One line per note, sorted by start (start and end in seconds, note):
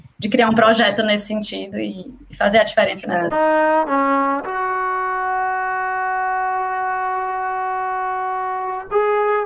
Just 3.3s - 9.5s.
3.31 3.87 D#4
3.87 4.44 C#4
4.44 8.87 F#4
8.91 9.46 G#4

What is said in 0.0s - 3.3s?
de criar um projeto nesse sentido e, fazer a diferença nessa é.